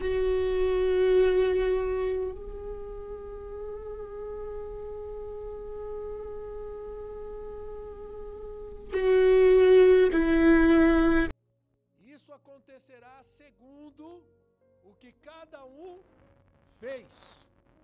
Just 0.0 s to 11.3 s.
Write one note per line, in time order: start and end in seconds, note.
0.00 2.31 F#4
2.31 8.93 G#4
8.93 10.09 F#4
10.12 11.27 E4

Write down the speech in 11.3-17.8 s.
Isso acontecerá segundo o que cada um fez.